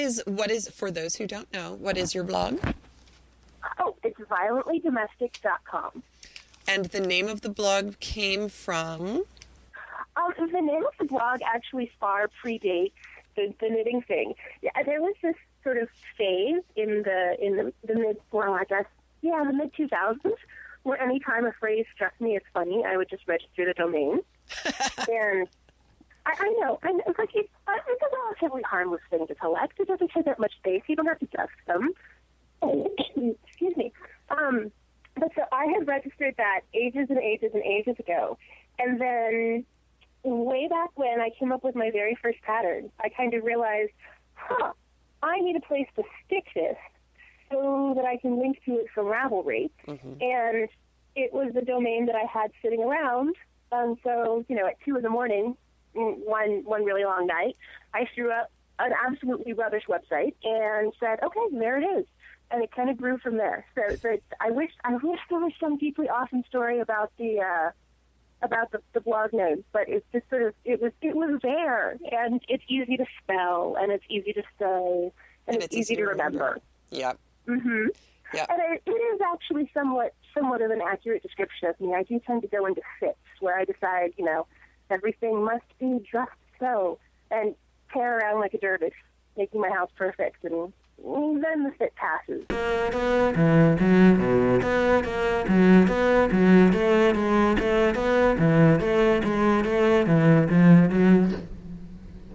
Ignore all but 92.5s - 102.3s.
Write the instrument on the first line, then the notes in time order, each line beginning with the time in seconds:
cello
92.50 A#3
92.92 B3
93.35 E3
93.79 F#3
94.18 B2
94.62 B3
95.03 A#3
95.48 F#3
95.87 B3
96.31 F#3
96.72 A3
97.14 G#3
97.59 A3
97.95 B3
98.38 E3
98.80 A3
99.24 G#3
99.64 A3
100.06 E3
100.49 F3
100.89 F#3